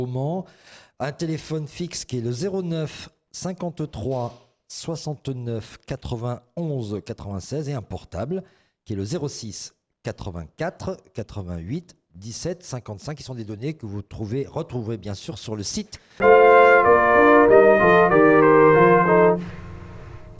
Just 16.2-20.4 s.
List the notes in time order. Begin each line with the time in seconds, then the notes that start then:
16.20 A3 F4 C5 F5
16.84 A#3 A#4 D5
17.15 D4
17.48 G3 D#4 D#5
17.79 F3 F4 A4
18.09 D#3 G4 A#4 D5
18.41 C5
18.73 F3 F4
19.06 D#4 A4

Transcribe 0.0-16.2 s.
Mans. Un téléphone fixe qui est le 09 53 69 91 96 et un portable qui est le 06 84 88 17 55 qui sont des données que vous trouvez, retrouverez bien sûr sur le site